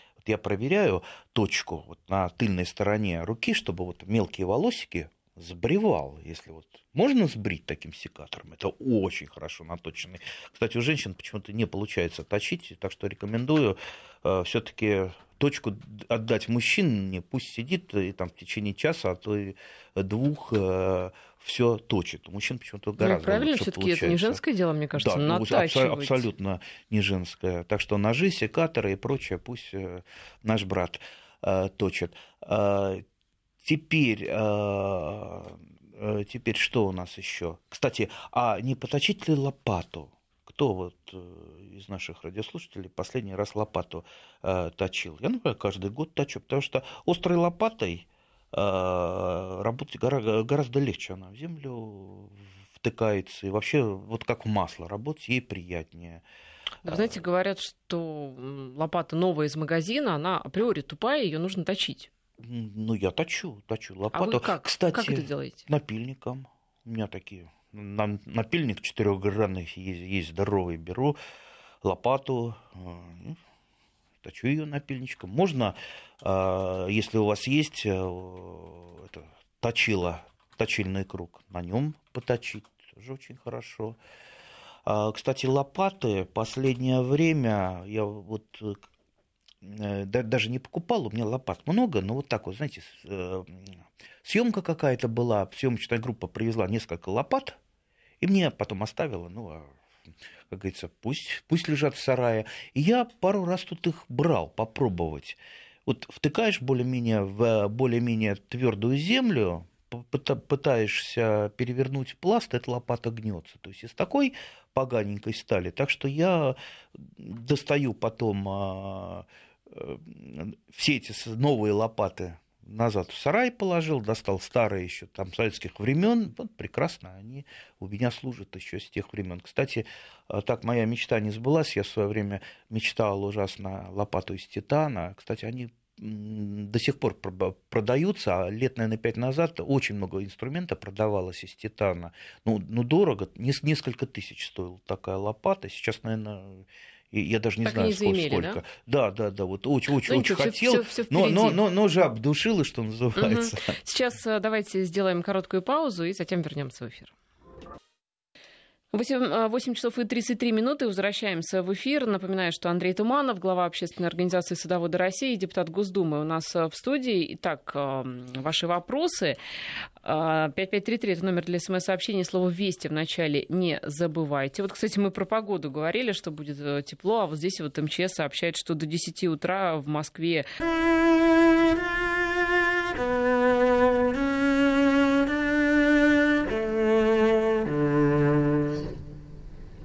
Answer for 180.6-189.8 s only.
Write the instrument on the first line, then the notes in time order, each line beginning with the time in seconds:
cello
180.60 E4
181.76 F4
182.96 B3
184.14 C#4
185.27 D4
186.49 A3
187.65 D3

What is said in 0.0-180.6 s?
Вот я проверяю точку вот на тыльной стороне руки, чтобы вот мелкие волосики сбривал. Если вот можно сбрить таким секатором, это очень хорошо наточенный. Кстати, у женщин почему-то не получается точить, так что рекомендую э, все-таки точку отдать мужчине, пусть сидит и там в течение часа, а то и двух э, все точит. У мужчин почему-то ну, гораздо ну, правильно, все-таки это не женское дело, мне кажется, да, ну, абсолютно не женское. Так что ножи, секаторы и прочее пусть э, наш брат э, точит. Э, теперь, э, э, теперь что у нас еще? Кстати, а не поточить ли лопату? Кто вот э, из наших радиослушателей последний раз лопату э, точил? Я, например, каждый год точу, потому что острой лопатой э, работать гораздо, гораздо легче. Она в землю втыкается, и вообще вот как в масло работать ей приятнее. Вы знаете, говорят, что лопата новая из магазина, она априори тупая, ее нужно точить. Ну, я точу, точу лопату. А вы как? Кстати, как это делаете? Напильником. У меня такие на, напильник четырехгранный есть, есть здоровый, беру лопату, э, точу ее напильничком. Можно, э, если у вас есть э, это, точила, точильный круг, на нем поточить, тоже очень хорошо. А, кстати, лопаты последнее время я вот даже не покупал, у меня лопат много, но вот так вот, знаете, съемка какая-то была, съемочная группа привезла несколько лопат, и мне потом оставила, ну, а, как говорится, пусть, пусть лежат в сарае. И я пару раз тут их брал попробовать. Вот втыкаешь более-менее в более-менее твердую землю, пытаешься перевернуть пласт, эта лопата гнется. То есть из такой поганенькой стали. Так что я достаю потом а, э, все эти новые лопаты назад в сарай положил, достал старые еще там советских времен. Вот прекрасно, они у меня служат еще с тех времен. Кстати, э, так моя мечта не сбылась. Я в свое время мечтал ужасно лопату из титана. Кстати, они до сих пор продаются, а лет, наверное, пять назад очень много инструмента продавалось из титана. Ну, ну дорого, несколько тысяч стоила такая лопата. Сейчас, наверное, я даже не так знаю, не сколько. Заимели, сколько. Да? да, да, да, вот очень, очень, ну, очень хотел, всё, всё но, но, но, но жаб душила, что называется. Угу. Сейчас э, давайте сделаем короткую паузу и затем вернемся в эфир. 8, 8 э, часов и 33 минуты. Возвращаемся в эфир. Напоминаю, что Андрей Туманов, глава общественной организации «Садоводы России», депутат Госдумы у нас э, в студии. Итак, ваши вопросы. 5533 это номер для смс-сообщений. Слово «Вести» в начале не забывайте. Вот, кстати, мы про погоду говорили, что будет э, тепло, а вот здесь вот МЧС сообщает, что до 10 утра в Москве